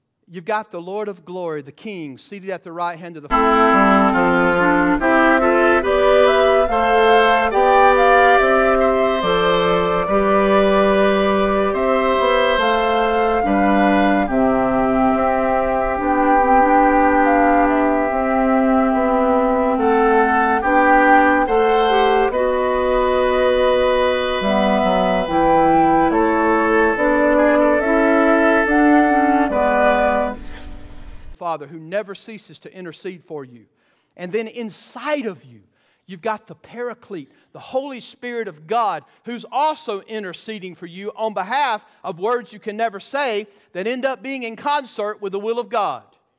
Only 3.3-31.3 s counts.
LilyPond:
<<
  \new Staff \with { instrumentName = "flute" } { \time 4/4 \tempo 4 = 71 a'2 e''4 d''8 e''8 | f''4 g''8 f''8 e''4 d''4~ | d''2 e''4 f''4~ | f''4 e''2 g''4~ |
g''8 f''8 e''2~ e''8 fis''8~ | fis''8 g''4 fis''4 dis''4.~ | dis''4 e''4 g''4 cis''4 | d''4 e''4 fis''4 d''4 | }
  \new Staff \with { instrumentName = "oboe" } { \time 4/4 e'4 f'4 g'8 a'8 b'4 | c''4 d''4. c''4. | b'2 c''2 | b'4 g'2.~ |
g'2.~ g'8 a'8~ | a'8 g'4 c''4 b'4.~ | b'2. a'4~ | a'8 gis'16 a'2~ a'16 b'4 | }
  \new Staff \with { instrumentName = "clarinet" } { \time 4/4 c'4. d'8 e'8 f'8 g'4 | a'4 g'2 a'4 | g'2. a'4 | d'4 c'2 d'8 c'16 d'16~ |
d'4. c'2~ c'8~ | c'8 d'4 a'8 g'8 fis'4.~ | fis'4 b4 e'2 | d'4 e'4 d'8 cis'8 b4 | }
  \new Staff \with { instrumentName = "bassoon" } { \time 4/4 a8 g8 f4 c'4 b4 | a4 b4 c'4 f4 | g2 c'8 b8 a4 | g4 c4 c'4 b4~ |
b4. c'4 b4 a8~ | a8 b4 a4 b4.~ | b4 g8 fis8 e4 a4 | b4 cis'4 d'4 gis4 | }
>>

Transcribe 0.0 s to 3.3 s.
You've got the Lord of glory, the King, seated at the right hand of the